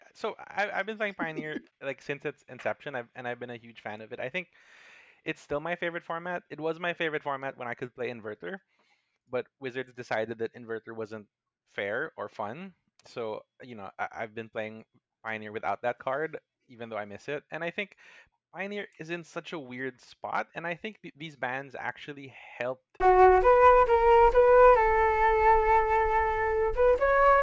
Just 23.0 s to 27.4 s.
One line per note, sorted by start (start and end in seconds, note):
23.00 23.41 F#4
23.42 23.86 B4
23.87 24.31 A#4
24.33 24.75 B4
24.75 26.74 A4
26.75 26.97 B4
26.99 27.42 C#5